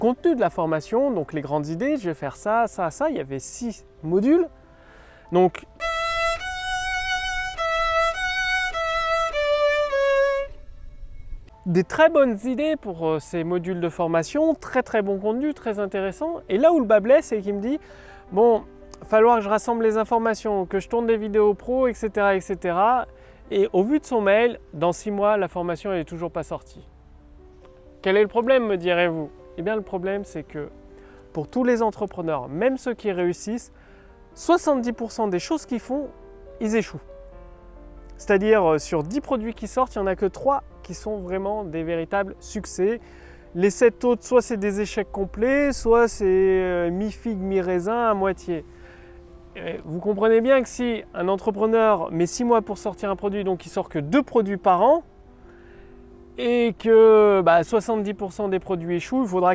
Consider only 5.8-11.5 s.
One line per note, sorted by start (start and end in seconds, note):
5.80 6.38 E5
6.39 7.56 F#5
7.57 8.14 E5
8.14 8.72 F#5
8.73 9.31 E5
9.32 9.89 D5
9.89 10.48 C#5